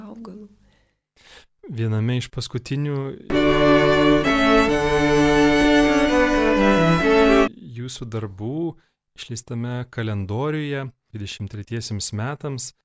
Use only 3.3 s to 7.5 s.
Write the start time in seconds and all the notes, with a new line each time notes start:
3.30 D3 D4 F#4 D5
4.22 C#4 A4 E5
4.28 A3
4.67 D3 D4 F#5
5.63 D4
5.86 C#4
6.08 B3 B4
6.35 A3
6.56 G3 E5
6.77 E3
7.01 A3 C#4 A4
7.27 G4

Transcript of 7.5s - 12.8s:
jūsų darbų išleistame kalendoriuje 23 metams.